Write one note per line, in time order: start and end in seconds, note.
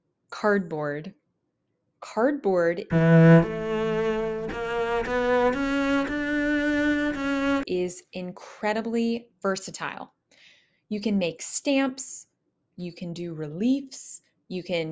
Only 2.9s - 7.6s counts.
2.91 3.42 E3
3.42 4.48 A3
4.52 5.05 A#3
5.06 5.53 B3
5.53 6.06 C#4
6.08 7.14 D4
7.15 7.63 C#4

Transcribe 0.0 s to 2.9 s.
cardboard. Cardboard